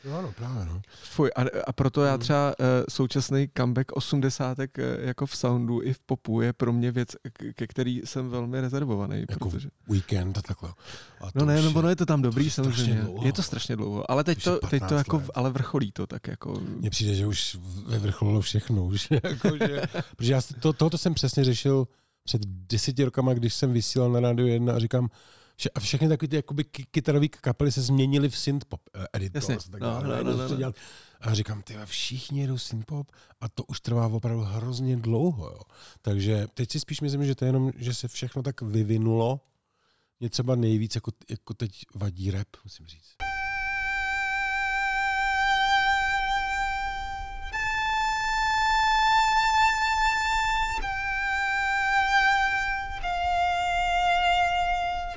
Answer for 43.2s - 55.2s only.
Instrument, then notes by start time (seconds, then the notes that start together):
violin
43.20 G5
47.52 A5
50.81 G5
53.02 F5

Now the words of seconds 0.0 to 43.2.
No ano, právě no. Fuj. A, a proto já třeba uh, současný comeback osmdesátek uh, jako v soundu i v popu je pro mě věc, k- ke který jsem velmi rezervovaný. Jako protože... weekend a takhle. A No ne, no ono je to tam dobrý je strašně samozřejmě. dlouho. Je to strašně dlouho, ale teď to, teď to 15 jako, let. ale vrcholí to tak jako... Mně přijde, že už vyvrcholilo všechno. Už, jako, že, protože já to, tohoto jsem přesně řešil před deseti rokama, když jsem vysílal na Radio 1 a říkám, že a všechny takové ty jakoby ky- kytarové kapely se změnily v synthpop uh, editors. Jasně. a tak No, no, no, no, začali no. dělat- A říkám, ty všichni jedou synthpop a to už trvá opravdu hrozně dlouho. Jo. Takže teď si spíš myslím, že to je jenom, že se všechno tak vyvinulo. Mě třeba nejvíc jako, jako teď vadí rap, musím říct.